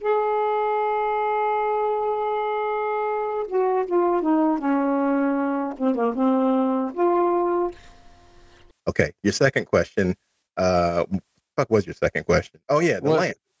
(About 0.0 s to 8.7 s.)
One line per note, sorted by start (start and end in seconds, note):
0.00 3.46 G#4
3.47 3.86 F#4
3.86 4.21 F4
4.21 4.58 D#4
4.58 5.73 C#4
5.78 5.95 C4
5.95 6.14 A#3
6.15 6.92 C4
6.94 7.71 F4